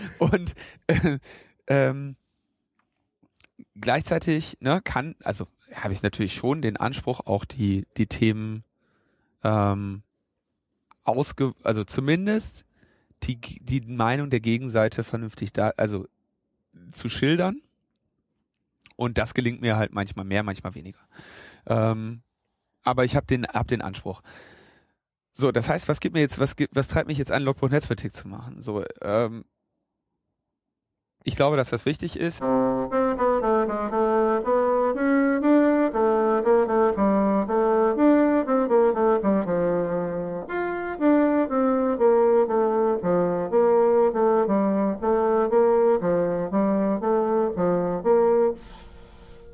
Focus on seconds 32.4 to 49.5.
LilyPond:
\new Staff \with { instrumentName = "bassoon" } { \time 4/4 \tempo 4 = 119 c4 c'8 b8 a8 gis8 a4 | b4 cis'4 d'4 a4 | ais8 a8 g4 a4 d'4 | c'8 ais8 a8 g8 f2 |
f'4 d'4 c'4 ais4 | a4 f4 ais4~ ais16 a8. | g4 a4 ais4 f4 | g4 a4 f4 ais4 | }